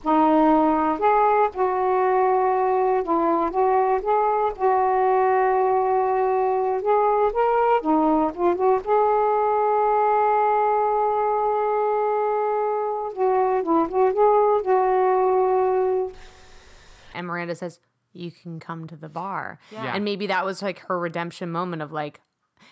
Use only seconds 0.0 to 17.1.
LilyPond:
\new Staff \with { instrumentName = "saxophone" } { \time 4/4 \tempo 4 = 119 dis'2 gis'4 fis'4~ | fis'2 e'4 fis'4 | gis'4 fis'2.~ | fis'4. gis'4 ais'4 dis'8~ |
dis'8 f'8 fis'8 gis'2~ gis'8~ | gis'1~ | gis'2 fis'4 e'8 fis'8 | gis'4 fis'2. | }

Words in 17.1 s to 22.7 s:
And Miranda says, you can come to the bar. Yeah. Yeah. And maybe that was like her redemption moment of like,